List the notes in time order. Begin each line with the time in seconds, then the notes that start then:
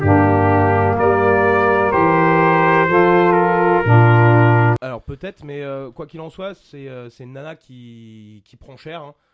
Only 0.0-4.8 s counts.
0.00 G2 A#3 D4 G4
0.96 G3 A#4 D5
1.91 E3 G4 C5
2.87 F3 F4 A4
3.32 A#4
3.84 A#2 D4 F4